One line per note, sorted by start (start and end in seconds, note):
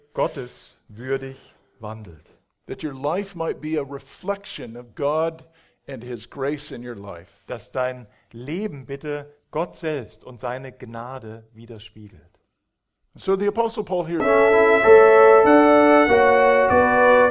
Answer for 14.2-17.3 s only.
14.20 14.84 C#4
14.20 14.52 C#4
14.20 14.82 A4
14.20 15.45 E5
14.52 14.83 E4
14.82 15.44 A3
14.82 16.08 A4
14.82 15.44 C#5
15.44 16.06 D4
15.44 16.08 D5
15.44 16.69 F#5
16.07 16.70 A#3
16.07 17.30 F#4
16.07 16.71 C#5
16.69 17.30 B3
16.69 17.30 B4
16.69 17.30 D5